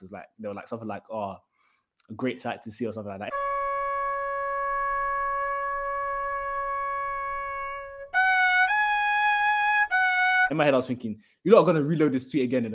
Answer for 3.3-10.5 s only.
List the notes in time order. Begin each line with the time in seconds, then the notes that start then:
3.30 C#5
8.13 F#5
8.68 G#5
9.90 F#5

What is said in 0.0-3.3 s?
Was like they were like something like, "Oh, a great sight to see" or something like that.